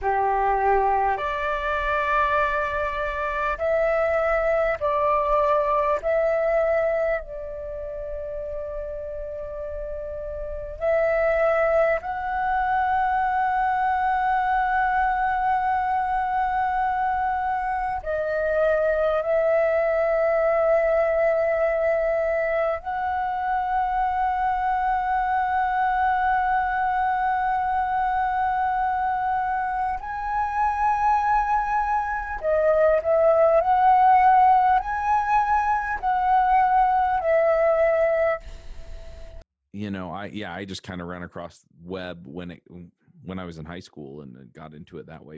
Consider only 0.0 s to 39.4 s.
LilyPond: \new Staff \with { instrumentName = "flute" } { \time 4/4 \tempo 4 = 50 g'4 d''2 e''4 | d''4 e''4 d''2~ | d''4 e''4 fis''2~ | fis''2. dis''4 |
e''2. fis''4~ | fis''1~ | fis''4 gis''2 dis''8 e''8 | fis''4 gis''4 fis''4 e''4 | }